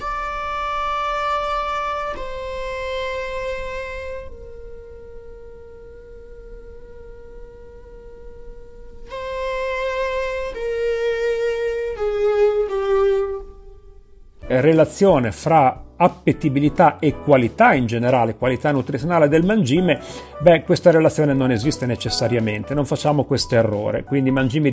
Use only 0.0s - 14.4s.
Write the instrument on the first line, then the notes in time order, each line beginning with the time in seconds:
viola
0.00 D5
2.16 C5
4.28 A#4
9.10 C5
10.54 A#4
11.96 G#4
12.69 G4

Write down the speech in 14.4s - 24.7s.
relazione fra appetibilità e qualità in generale, qualità nutrizionale del mangime, beh, questa relazione non esiste necessariamente, non facciamo questo errore. Quindi mangimi